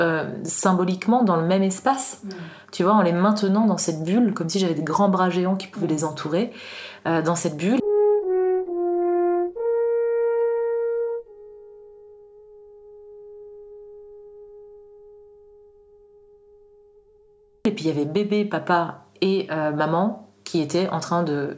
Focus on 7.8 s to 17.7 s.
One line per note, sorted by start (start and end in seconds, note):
7.80 8.22 G#4
8.22 8.65 F#4
8.66 9.52 F4
9.55 11.26 A#4
11.26 17.65 G#4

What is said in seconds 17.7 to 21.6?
Et puis il y avait bébé, papa et euh, maman qui étaient en train de